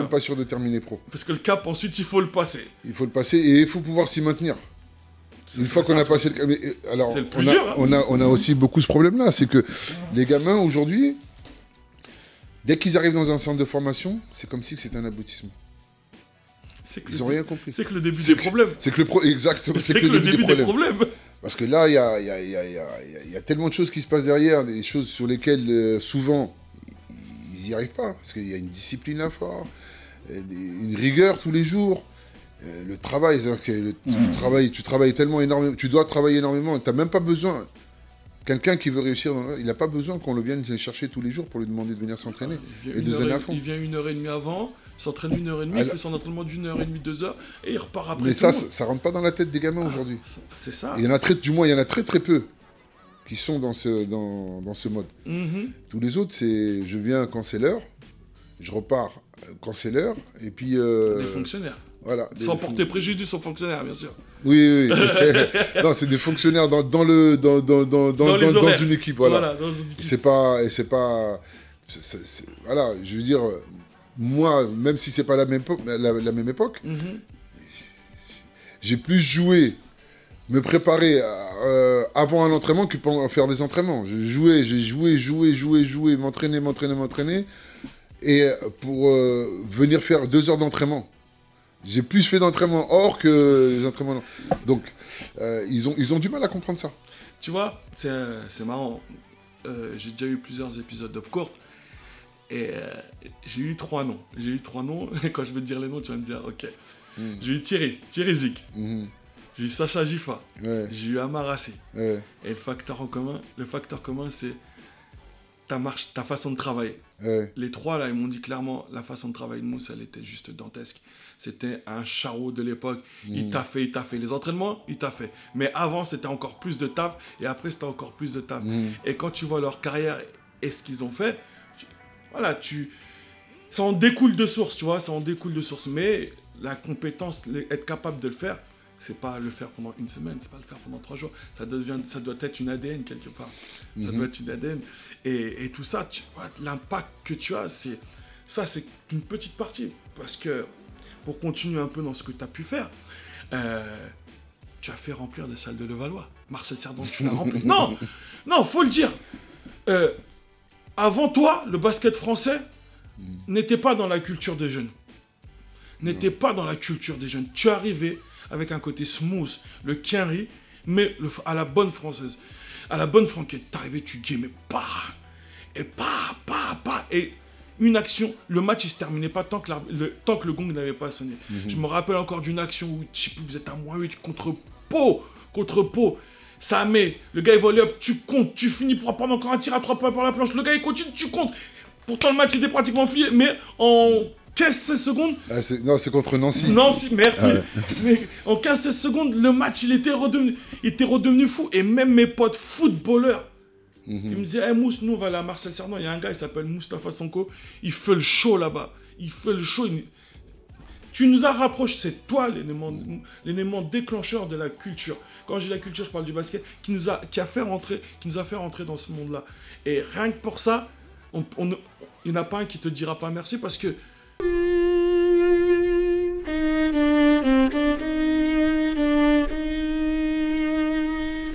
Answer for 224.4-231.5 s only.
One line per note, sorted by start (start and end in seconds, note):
224.40 226.43 F4
226.46 226.93 D#4
226.93 227.42 D4
227.42 227.68 C4
227.72 227.98 D4
227.99 228.95 D#4
228.95 229.46 D4
229.49 231.53 D#4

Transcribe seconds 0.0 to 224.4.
même pas sûrs de terminer pro. Parce que le cap, ensuite, il faut le passer. Il faut le passer et il faut pouvoir s'y maintenir. Une fois qu'on a passé le cap- mais, euh, alors le plus on a, dur, hein. on a on a aussi beaucoup ce problème-là, c'est que les gamins aujourd'hui, dès qu'ils arrivent dans un centre de formation, c'est comme si c'était un aboutissement. Que, Ils le- ont rien compris. c'est que le début C'est des que- problèmes. C'est que le pro... exactement, C'est que, le début des problèmes. problèmes. Parce que là, il y a, il y a- il y a- il y a- tellement de choses qui se passent derrière, des choses sur lesquelles euh, souvent ils n'y arrivent pas, parce qu'il y a une discipline à faire, des- une rigueur tous les jours. Euh, le travail, que tu, travailles, tu travailles tellement énormément, tu dois travailler énormément, tu n'as même pas besoin. Quelqu'un qui veut réussir, dans le- il n'a pas besoin qu'on le vienne chercher tous les jours pour lui demander de venir s'entraîner. Il Et heure à fond. il vient une heure et demie avant, s'entraîne une heure et demie, il fait son entraînement d'une heure et demie, deux heures, et il repart après. Mais tout ça, ça, monde. ça rentre pas dans la tête des gamins aujourd'hui. C'est- ça. Il y en a très, du moins, il y en a très très peu qui sont dans ce, dans, dans ce mode. Mhm. Tous les autres, c'est je viens quand c'est l'heure, je repars quand c'est l'heure, et puis. euh, Des fonctionnaires. Voilà. Sans porter préjudice aux fonctionnaires, bien sûr. Oui, oui. oui. non, c'est des fonctionnaires dans, dans le, dans, dans, dans, dans, une équipe. Voilà. Voilà, dans une équipe. C'est pas. Et c'est pas. voilà, je veux dire, moi, même si c'est pas la même, époque- la, la même époque, Mhm. j'ai plus joué, me préparer euh, avant un entraînement que pendant faire des entraînements. Je jouais, j'ai joué, joué, joué, joué, m'entraîner, m'entraîner, m'entraîner, et euh, pour euh, venir faire deux heures d'entraînement. J'ai plus fait d'entraînement hors que les entraînements. Donc, euh, ils, ont, ils ont du mal à comprendre ça. Tu vois, c'est marrant. Euh, j'ai déjà eu plusieurs épisodes d'Off Court. Et euh, j'ai eu trois noms. J'ai eu trois noms. Et quand je vais te dire les noms, tu vas me dire, ok. J'ai eu Thierry, Thierry Zik. Mhm. J'ai eu Sacha Gifa. Ouais, J'ai eu Amarassi. ouais, Et le facteur en commun, le facteur commun, c'est ta marche, ta façon de travailler. ouais. Les trois, là, ils m'ont dit clairement, la façon de travailler de Mousse, elle était juste dantesque. C'était un charreau de l'époque. Il t'a fait, il t'a fait. Les entraînements, il t'a fait. Mais avant, c'était encore plus de taf. Et après, c'était encore plus de taf. Mhm. Et quand tu vois leur carrière et ce qu'ils ont fait, tu- voilà, tu... Ça en découle de source, tu vois, ça en découle de source. Mais la compétence, être capable de le faire, c'est pas le faire pendant une semaine, c'est pas le faire pendant trois jours. Ça, devient, ça doit être une ADN quelque part. Ça doit être une ADN. Et, et tout ça, tu vois, l'impact que tu as, c'est ça, c'est une petite partie. Parce que pour continuer un peu dans ce que tu as pu faire, euh, tu as fait remplir des salles de Levallois. Marcel Cerdan, tu l'as rempli. Non, non, faut le dire. Euh, avant toi, le basket français n'était pas dans la culture des jeunes. N'était pas dans la culture des jeunes. Tu arrivé avec un côté smooth, le quinri, mais le- à la bonne française. À la bonne franquette. Arrivé, tu gamais pas. Et pas, pas, pas. Et une action, le match il se terminait pas tant que, le, tant que le gong n'avait pas sonné. Je me rappelle encore d'une action où je sais plus, vous êtes à moins 8 contre Pau. Contre Pau. Ça met, le gars il vole up, tu comptes, tu finis pour prendre encore un tir à trois points par la planche. Le gars il continue, tu comptes. Pourtant le match était pratiquement fini, mais en 15-16 secondes, Ah, c'est- non, c'est contre Nancy. si, merci. Mais en 15-16 secondes, le match, il était redevenu, il était redevenu fou. Et même mes potes footballeurs, Il me disait, hey, Mousse, nous on va aller à Marcel Cerdan. Il y a un gars, il s'appelle Moustapha Sonko. Il fait le show là-bas. Il fait le show. Tu nous as rapproché. C'est toi l'élément, déclencheur de la culture. Quand j'ai la culture, je parle du basket, qui nous a, qui a fait rentrer, qui nous a fait rentrer dans ce monde-là. Et rien que pour ça, il n'y en a pas un qui te dira pas merci parce que